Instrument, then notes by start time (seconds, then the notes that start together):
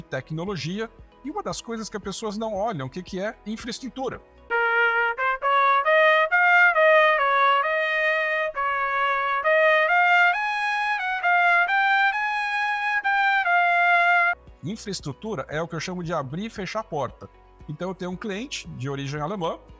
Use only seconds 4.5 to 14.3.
trumpet
4.50 A#4
5.17 C5
5.42 C#5
5.84 D#5
6.31 F5
6.74 D#5
7.18 C#5
7.62 D#5
8.55 C#5
9.43 D#5
9.88 F5
10.33 G#5
10.99 F#5
11.22 F5
11.67 G5
12.12 G#5
13.03 G5
13.45 F5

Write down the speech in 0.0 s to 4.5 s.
de tecnologia. E uma das coisas que as pessoas não olham, o que, que é infraestrutura.